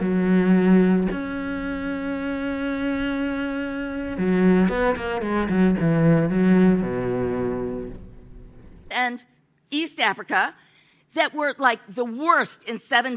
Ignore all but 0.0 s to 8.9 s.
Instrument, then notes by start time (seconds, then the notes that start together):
cello
0.00 F#3
1.11 C#4
4.17 F#3
4.68 B3
4.96 A#3
5.21 G#3
5.49 F#3
5.80 E3
6.29 F#3
6.82 B2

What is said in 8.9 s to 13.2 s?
and East Africa, that were like the worst in seven